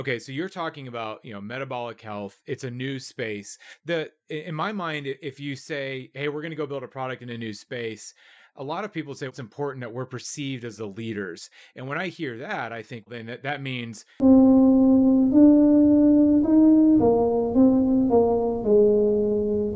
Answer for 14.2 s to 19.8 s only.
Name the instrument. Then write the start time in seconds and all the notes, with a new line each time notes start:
tuba
14.20 C4
15.31 D4
16.43 D#4
16.99 A#3
17.54 C4
18.09 A#3
18.63 G#3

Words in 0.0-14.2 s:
okay so you're talking about you know metabolic health. It's a new space. The in my mind if you say hey we're going to go build a product in a new space a lot of people say it's important that we're perceived as the leaders. And when I hear that, I think then that, that means